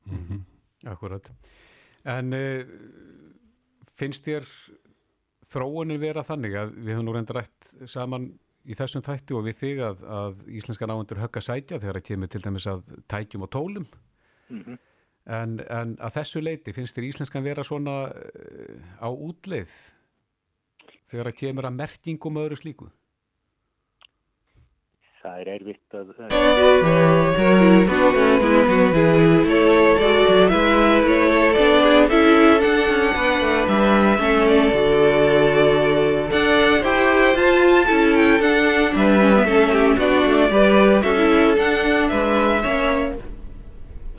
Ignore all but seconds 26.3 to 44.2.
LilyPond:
<<
  \new Staff \with { instrumentName = "violin" } { \time 4/4 \tempo 4 = 114 d''4 cis''2 b'4~ | b'2 cis''4 d''4 | e''4 cis''4 d''4 e''4 | fis''2 e''4. d''8~ |
d''2. fis''4 | g''4 a''4. g''8 fis''4 | e''2 d''2 | e''4 fis''4 e''2 | }
  \new Staff \with { instrumentName = "violin" } { \time 4/4 cis''8 b'4. ais'4 fis'4 | e'8 fis'8 gis'4 a'2 | b'4. a'4 gis'8 a'4~ | a'4 b'2 a'4~ |
a'2. d''4 | c''2 a'2 | b'4 a'8 g'8 fis'4 b'4 | a'2 b'4 cis''4 | }
  \new Staff \with { instrumentName = "viola" } { \time 4/4 d'8 fis'8 g'4 fis'8 e'8 d'8 cis'8 | b4 e'2 fis'4 | e'2 d'4 e'4 | d'2. cis'4 |
fis'2. a'4 | g'4 f'4 e'4 d'4~ | d'8 cis'16 b16 cis'4 d'4 g'4 | fis'16 e'8. d'2 cis'4 | }
  \new Staff \with { instrumentName = "cello" } { \time 4/4 b4 e4 fis4 b8 a8 | gis8 fis8 e4 a4 gis8 fis8 | gis4 a4 b4 cis'4 | d'8 cis'8 b8 a8 g4 a4 |
d2. d'4 | e'4 f'4 cis'4 d'4 | g4 a4 b8 a8 g4 | cis'4 d'4 gis4 ais4 | }
>>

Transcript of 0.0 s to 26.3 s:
Mm -hmm. Akkurat. En uh, finnst þér þróunir vera þannig að við höfum nú reynda rætt saman í þessum þætti og við þig að, að íslenska náendur högga sætja þegar það kemur til dæmis að tækjum og tólum mm -hmm. En, en að þessu leiti finnst þér íslenskan vera svona uh, á útleið þegar að kemur að merkingum öðru slíku? Það er erfitt að,